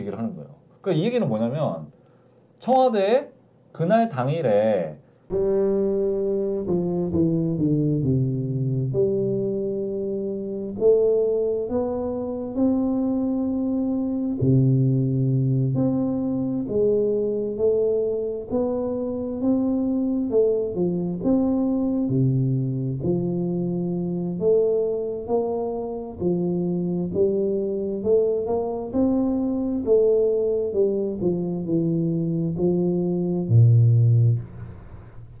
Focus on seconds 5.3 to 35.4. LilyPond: \new Staff \with { instrumentName = "tuba" } { \time 4/4 \tempo 4 = 66 g4. f8 e8 d8 c4 | g2 a4 b4 | c'2 c4. c'8~ | c'8 gis4 a4 b4 c'8~ |
c'8 a8 f8 c'4 c4 f8~ | f4 a4 ais4 f4 | g4 a8 ais8 c'4 a4 | g8 f8 e4 f4 ais,4 | }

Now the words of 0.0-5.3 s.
얘기를 하는 거예요. 그러니까 이 얘기는 뭐냐면 청와대에 그날 당일에